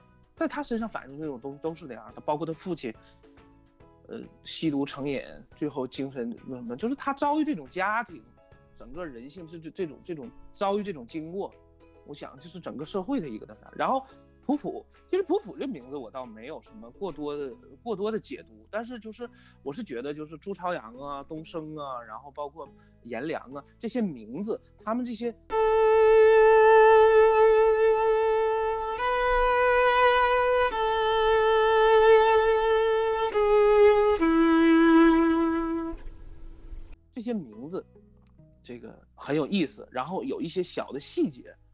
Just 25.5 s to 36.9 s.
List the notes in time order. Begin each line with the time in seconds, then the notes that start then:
25.50 A4
28.98 B4
30.71 A4
33.32 G#4
34.19 E4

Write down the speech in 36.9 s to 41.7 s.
这些名字，这个很有意思，然后有一些小的细节，